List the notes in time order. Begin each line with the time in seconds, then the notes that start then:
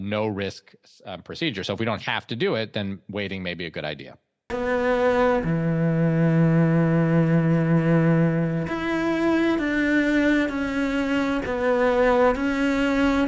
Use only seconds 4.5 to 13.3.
4.50 B3
5.43 E3
8.67 E4
9.58 D4
10.48 C#4
11.45 B3
12.35 C#4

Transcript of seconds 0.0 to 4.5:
no risk um, procedure. So if we don't have to do it, then waiting may be a good idea.